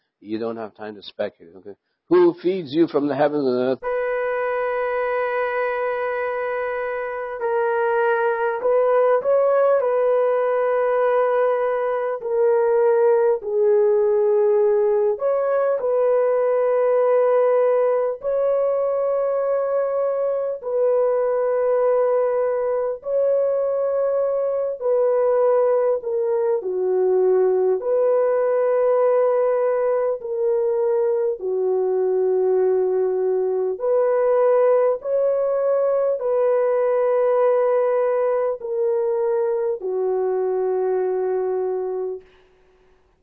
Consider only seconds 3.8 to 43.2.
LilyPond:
\new Staff \with { instrumentName = "horn" } { \time 4/4 \tempo 4 = 50 b'2. ais'4 | b'8 cis''8 b'2 ais'4 | gis'4. cis''8 b'2 | cis''2 b'2 |
cis''4. b'4 ais'8 fis'4 | b'2 ais'4 fis'4~ | fis'4 b'4 cis''4 b'4~ | b'4 ais'4 fis'2 | }